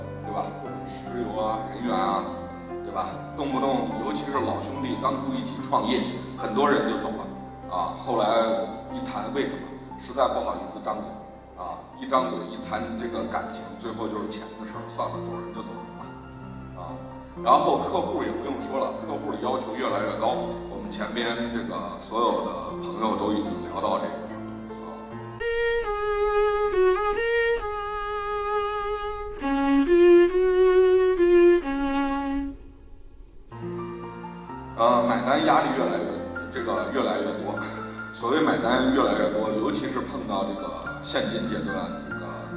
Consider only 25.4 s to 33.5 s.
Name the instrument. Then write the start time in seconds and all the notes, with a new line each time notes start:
viola
25.40 A#4
25.84 G#4
26.73 F#4
26.95 G#4
27.16 A#4
27.59 G#4
29.41 C#4
29.86 F4
30.29 F#4
31.17 F4
31.62 C#4